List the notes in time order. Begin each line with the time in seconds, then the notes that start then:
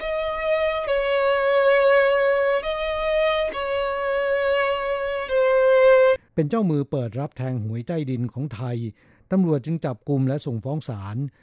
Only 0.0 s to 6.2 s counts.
0.00 D#5
0.87 C#5
2.62 D#5
3.53 C#5
5.29 C5